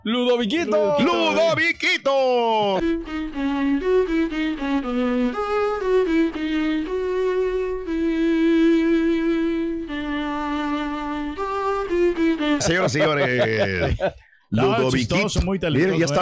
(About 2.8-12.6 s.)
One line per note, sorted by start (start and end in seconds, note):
2.80 3.04 E4
3.06 3.31 D#4
3.33 3.81 C#4
3.81 4.06 F#4
4.07 4.30 E4
4.30 4.55 D#4
4.58 4.82 C#4
4.82 5.33 B3
5.33 5.80 G#4
5.80 6.06 F#4
6.06 6.31 E4
6.35 6.85 D#4
6.86 7.86 F#4
7.86 9.88 E4
9.88 11.36 D4
11.36 11.87 G4
11.89 12.14 F4
12.16 12.38 E4
12.38 12.60 D4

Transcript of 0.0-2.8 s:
Ludoviquito. Ludoviquito.